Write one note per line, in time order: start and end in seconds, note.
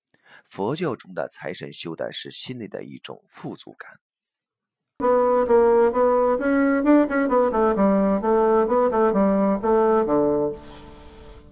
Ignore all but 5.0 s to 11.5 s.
5.00 5.46 B3
5.47 5.92 A#3
5.92 6.38 B3
6.38 6.83 C#4
6.83 7.06 D4
7.09 7.28 C#4
7.28 7.51 B3
7.51 7.74 A3
7.75 8.21 G3
8.21 8.67 A3
8.67 8.90 B3
8.91 9.12 A3
9.12 9.59 G3
9.62 10.05 A3
10.05 10.51 D3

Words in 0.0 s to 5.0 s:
佛教中的财神修的是心里的一种富足感。